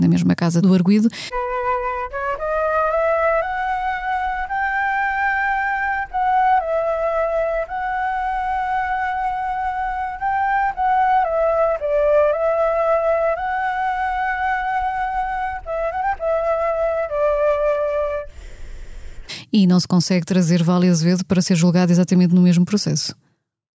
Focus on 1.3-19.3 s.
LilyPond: \new Staff \with { instrumentName = "flute" } { \time 4/4 \tempo 4 = 113 b'4. cis''8 dis''4 e''4 | fis''2 g''2~ | g''4 fis''4 e''2 | fis''1~ |
fis''8. g''4 fis''4 e''4 d''16~ | d''8. e''2 fis''4~ fis''16~ | fis''2. e''8 fis''16 g''16 | e''4.~ e''16 d''2~ d''16 | }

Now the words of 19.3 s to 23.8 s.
e não se consegue trazer Vale Azevedo para ser julgado exatamente no mesmo processo.